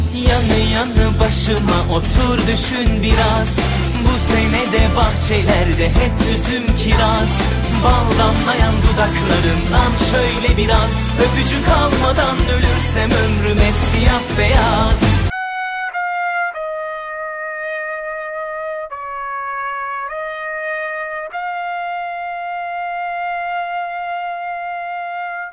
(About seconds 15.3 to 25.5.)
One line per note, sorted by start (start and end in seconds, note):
15.30 15.90 F#5
15.93 16.53 F5
16.53 18.90 D#5
18.90 20.08 C#5
20.08 21.28 D#5
21.32 25.52 F5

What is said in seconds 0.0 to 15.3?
Yanı yanı başıma otur düşün biraz. Bu sene de bahçelerde hep üzüm kiraz. Bal damlayan dudaklarından şöyle biraz. Öpücük almadan ölürsem ömrüm hep siyah beyaz